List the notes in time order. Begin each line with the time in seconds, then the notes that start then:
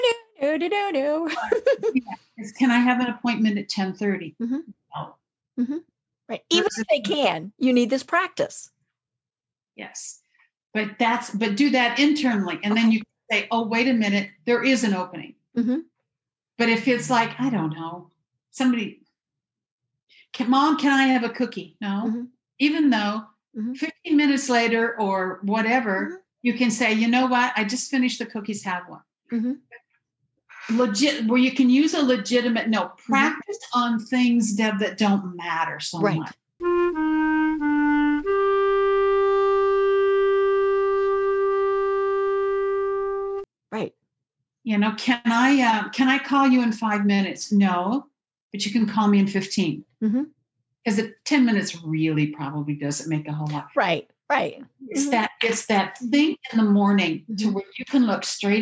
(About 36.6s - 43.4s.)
36.60 F4
36.91 D#4
37.56 D4
38.22 G4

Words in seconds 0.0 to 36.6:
no, no, no, no, no. It's, Can I have an appointment at 1030? Mhm. No. Right. Even if they can, you need this practice. Yes. But that's but do that internally. And then you say, oh, wait a minute, there is an opening. Mhm. But if it's like, I don't know, somebody can mom, can I have a cookie? No. Mhm. Even though Mhm. 15 minutes later or whatever, Mhm. you can say, you know what? I just finished the cookies, have one. Legit where you can use a legitimate no. Practice on things, Deb, that don't matter so Right. much.